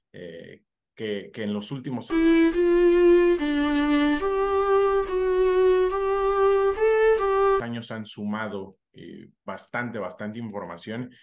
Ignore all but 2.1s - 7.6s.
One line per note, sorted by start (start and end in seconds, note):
2.10 2.52 E4
2.53 3.38 F4
3.38 4.20 D4
4.20 5.05 G4
5.08 5.90 F#4
5.90 6.74 G4
6.76 7.18 A4
7.18 7.60 G4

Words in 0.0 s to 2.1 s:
que, que en los últimos